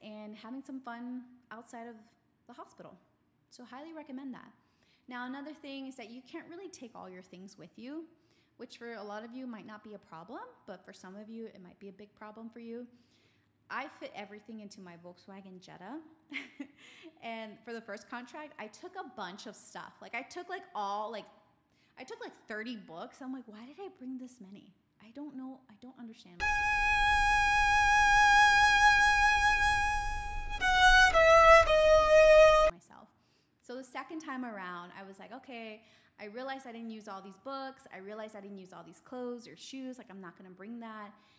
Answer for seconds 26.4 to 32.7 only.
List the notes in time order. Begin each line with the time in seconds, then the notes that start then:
26.40 G#5
30.60 F#5
31.13 E5
31.66 D#5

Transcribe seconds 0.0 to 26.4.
and having some fun outside of the hospital. So, highly recommend that. Now, another thing is that you can't really take all your things with you, which for a lot of you might not be a problem, but for some of you, it might be a big problem for you. I fit everything into my Volkswagen Jetta. and for the first contract, I took a bunch of stuff. Like I took like all like I took like 30 books. I'm like, why did I bring this many? I don't know. I don't understand